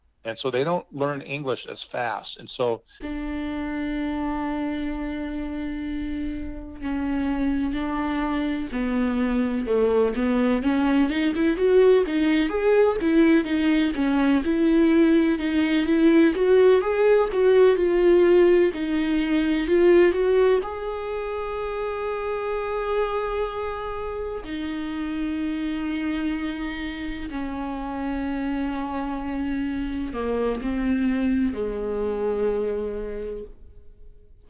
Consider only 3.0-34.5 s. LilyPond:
\new Staff \with { instrumentName = "viola" } { \time 4/4 \tempo 4 = 63 d'1 | cis'4 d'4 b4 a8 b8 | cis'8 dis'16 e'16 fis'8 dis'8 gis'8 e'8 dis'8 cis'8 | e'4 dis'8 e'8 fis'8 gis'8 fis'8 f'8~ |
f'8 dis'4 f'8 fis'8 gis'4.~ | gis'2~ gis'8 dis'4.~ | dis'4. cis'2~ cis'8~ | cis'8 ais8 c'4 gis2 | }